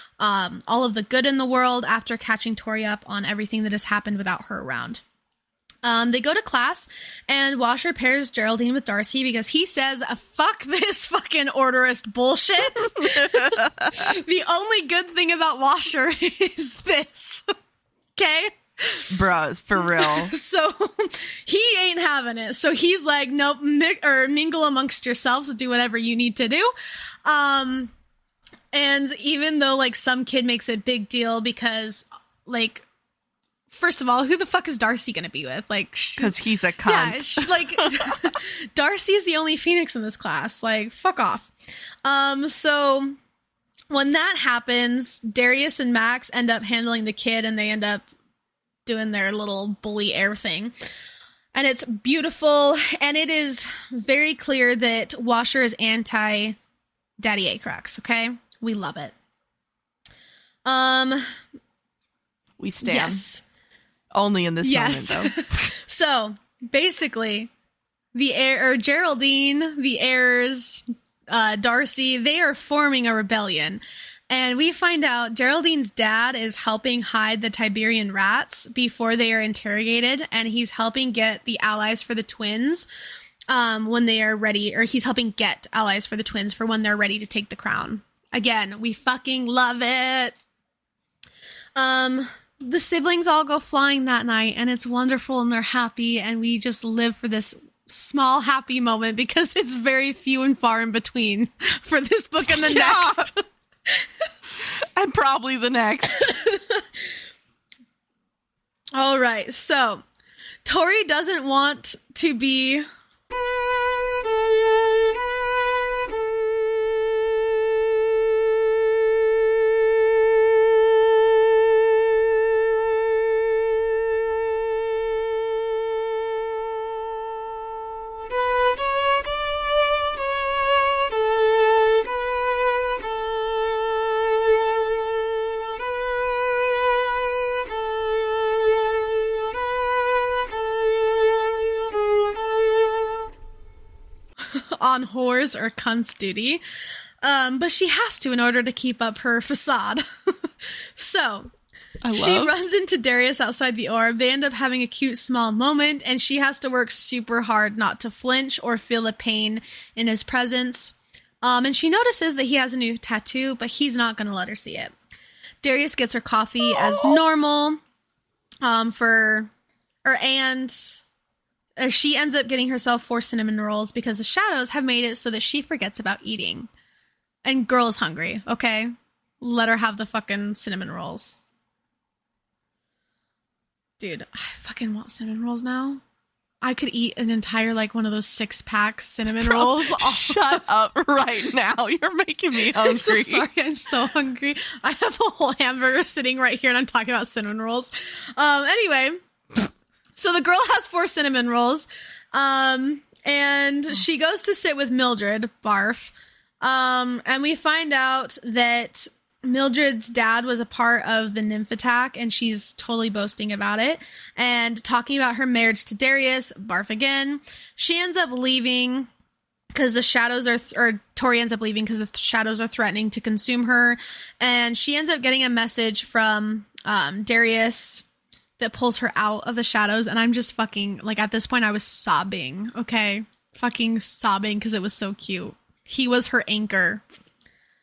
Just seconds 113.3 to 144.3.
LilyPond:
\new Staff \with { instrumentName = "violin" } { \time 4/4 \tempo 4 = 64 b'4 a'4 b'4 a'4~ | a'1~ | a'1~ | a'1 |
b'8 cis''8 d''4 cis''4 a'4 | b'4 a'2. | b'2 a'2 | b'4 a'4. gis'8 a'4 | }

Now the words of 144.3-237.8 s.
on whores or cunts duty. Um, but she has to in order to keep up her facade. so. She runs into Darius outside the orb. They end up having a cute small moment, and she has to work super hard not to flinch or feel the pain in his presence. Um, and she notices that he has a new tattoo, but he's not going to let her see it. Darius gets her coffee as normal. Um, for or and uh, she ends up getting herself four cinnamon rolls because the shadows have made it so that she forgets about eating. And girl is hungry. Okay, let her have the fucking cinnamon rolls. Dude, I fucking want cinnamon rolls now. I could eat an entire like one of those six pack cinnamon rolls. Shut up right now. You're making me hungry. I'm so sorry. I'm so hungry. I have a whole hamburger sitting right here and I'm talking about cinnamon rolls. Um, anyway, so the girl has four cinnamon rolls. Um, and she goes to sit with Mildred, barf. Um, and we find out that Mildred's dad was a part of the nymph attack and she's totally boasting about it and talking about her marriage to Darius, barf again. She ends up leaving because the shadows are, th- or Tori ends up leaving because the th- shadows are threatening to consume her. And she ends up getting a message from um, Darius that pulls her out of the shadows. And I'm just fucking, like, at this point, I was sobbing, okay? Fucking sobbing because it was so cute. He was her anchor.